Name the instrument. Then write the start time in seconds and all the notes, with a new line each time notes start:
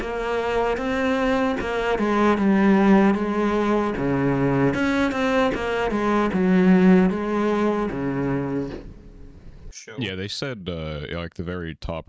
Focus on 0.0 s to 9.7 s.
cello
0.00 A#3
0.77 C4
1.60 A#3
1.98 G#3
2.37 G3
3.14 G#3
3.97 C#3
4.74 C#4
5.11 C4
5.54 A#3
5.90 G#3
6.33 F#3
7.10 G#3
7.91 C#3